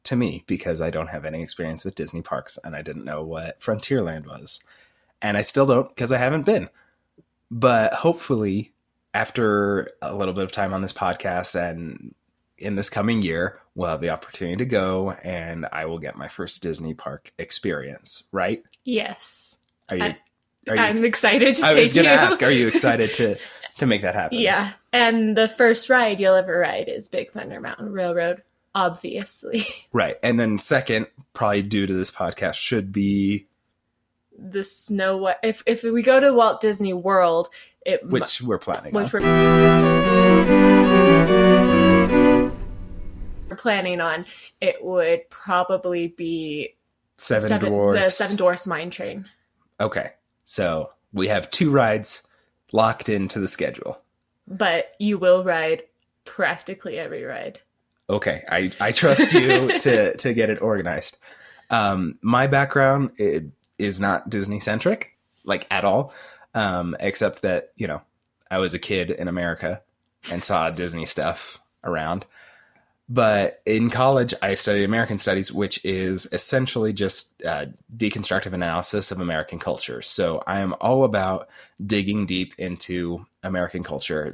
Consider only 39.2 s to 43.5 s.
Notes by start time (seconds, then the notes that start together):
39.20 E3 B3 G4 E5
39.82 C#5
40.02 F#3 A#3 F#4
40.28 E4
40.44 G3 B3 D4 B4
40.83 F#3 G4 C#5
41.04 E3 C#4
41.26 F#3 A#3 F#4 D5
41.48 B3
41.65 F#2 C#5
41.71 E4
41.90 A#3
42.07 B2 B3 D4 B4